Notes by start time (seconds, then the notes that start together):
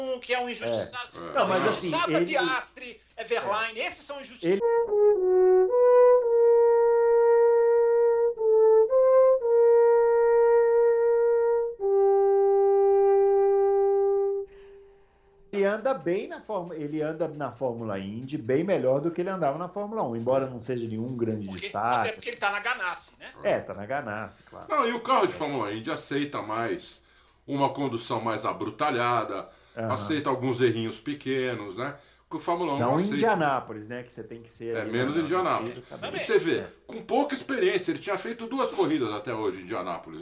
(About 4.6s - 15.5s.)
4.60 A#4
4.88 G#4
5.15 F#4
5.68 B4
6.22 A#4
8.37 A4
8.89 C5
9.40 A#4
11.79 G4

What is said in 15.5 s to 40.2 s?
Ele anda bem na Fórmula, ele anda na Fórmula Indy bem melhor do que ele andava na Fórmula 1, embora não seja nenhum grande Porque- até destaque. porque ele tá na ganância, né? É, tá na ganância, claro. Não, e o carro de Fórmula Indy aceita mais uma condução mais abrutalhada, Aham. aceita alguns errinhos pequenos, né? Que o Fórmula 1 não, Não. Indianápolis, né? Que você tem que ser. É, menos na- Indianápolis. Exatamente. E você vê, com pouca experiência, ele tinha feito duas corridas até hoje em Indianápolis,